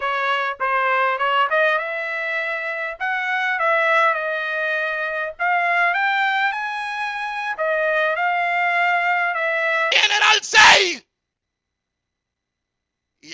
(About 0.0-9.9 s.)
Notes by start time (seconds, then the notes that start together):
0.00 C#5
0.60 C5
1.18 C#5
1.50 D#5
1.78 E5
2.99 F#5
3.59 E5
4.13 D#5
5.39 F5
5.94 G5
6.52 G#5
7.57 D#5
8.15 F5
9.34 E5